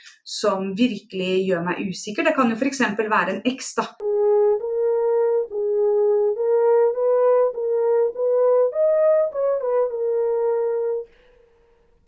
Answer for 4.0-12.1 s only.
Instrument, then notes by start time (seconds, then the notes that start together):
horn
4.00 G#4
4.59 A#4
5.51 G#4
6.36 A#4
6.94 B4
7.54 A#4
8.15 B4
8.72 D#5
9.32 C#5
9.60 B4
9.89 A#4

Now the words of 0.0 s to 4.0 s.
som virkelig gjør meg usikker? Det kan jo f.eks. være en eks.